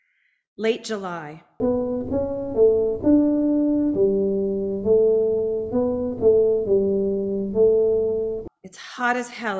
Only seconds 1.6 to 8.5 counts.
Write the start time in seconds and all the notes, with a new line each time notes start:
1.60 B3
2.10 C#4
2.54 A3
3.03 D4
3.94 G3
4.84 A3
5.72 B3
6.20 A3
6.66 G3
7.54 A3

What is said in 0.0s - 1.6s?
Late July,